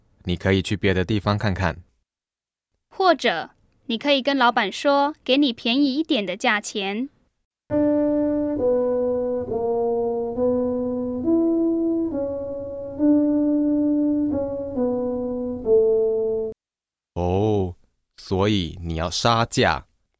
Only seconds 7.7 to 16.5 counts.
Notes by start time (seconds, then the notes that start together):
7.70 D4
8.58 B3
9.49 A#3
10.35 B3
11.23 E4
12.11 C#4
12.97 D4
14.31 C#4
14.75 B3
15.64 A3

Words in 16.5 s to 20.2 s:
哦，所以你要杀价？